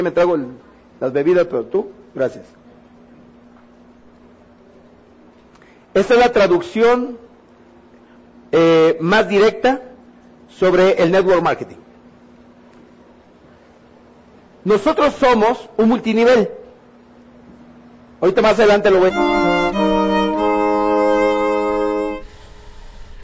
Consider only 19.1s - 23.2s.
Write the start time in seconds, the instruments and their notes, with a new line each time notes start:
19.10 bassoon G#3, saxophone D4 F4, violin F5
19.41 bassoon F3
19.71 bassoon G3, saxophone D#4 A#4, violin D#5
20.32 bassoon G#3, saxophone G#4, violin C5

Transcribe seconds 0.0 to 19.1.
me trago las bebidas, pero tú, gracias. Esa es la traducción eh, más directa sobre el network marketing. Nosotros somos un multinivel. Ahorita más adelante lo voy